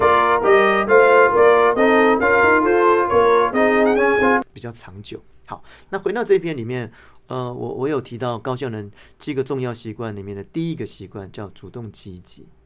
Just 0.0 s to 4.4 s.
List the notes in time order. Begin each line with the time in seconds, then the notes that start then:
0.00 A#3 F4 A#4 D5
0.43 G3 G4 D#5
0.87 A3 F4 C5 F5
1.30 A#3 A#4 D5
1.74 C4 D#4 A4 D#5
2.18 C#4 F4 A#4 F5
2.43 D#4
2.61 F4 A4 C5
3.07 A#3 A#4 C#5
3.51 C4 D#4 G#4 D#5
3.85 F#5
3.95 C#4 G#5
4.20 C4 F4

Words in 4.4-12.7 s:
比较长久。好，那回到这篇里面，呃，我我有提到高效能七个重要习惯里面的第一个习惯叫主动积极。